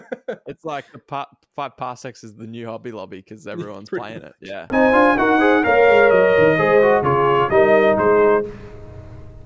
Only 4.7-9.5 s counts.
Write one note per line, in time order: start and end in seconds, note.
4.70 4.93 C4
4.70 4.92 D#4
4.70 5.18 C5
4.70 5.17 G#5
4.92 5.16 D4
4.92 5.16 F4
5.17 5.64 D#4
5.17 5.39 F#4
5.17 5.37 A#4
5.17 5.63 F#5
5.37 5.63 G#4
5.37 5.61 C5
5.63 5.88 A#3
5.63 6.56 A#4
5.63 6.56 C#5
5.63 6.10 F5
5.88 6.10 G#3
6.10 6.34 F#3
6.10 7.03 D#5
6.37 6.59 D#3
6.57 7.02 G#3
6.57 6.81 G#4
6.57 7.03 C5
6.82 7.04 F#4
7.02 7.48 C#3
7.02 7.50 F4
7.02 7.49 G#4
7.02 7.49 C#5
7.49 7.96 G3
7.49 8.43 D#4
7.49 7.99 A#4
7.49 7.96 D#5
7.97 8.44 G#3
7.97 8.46 G#4
7.97 8.44 C5